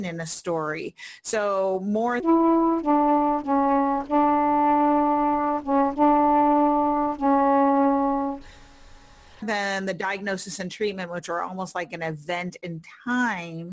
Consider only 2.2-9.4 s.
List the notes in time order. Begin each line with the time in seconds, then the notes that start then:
2.20 E4
2.81 D4
3.41 C#4
4.06 D4
5.62 C#4
5.93 D4
7.16 C#4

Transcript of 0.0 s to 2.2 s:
in a story. So more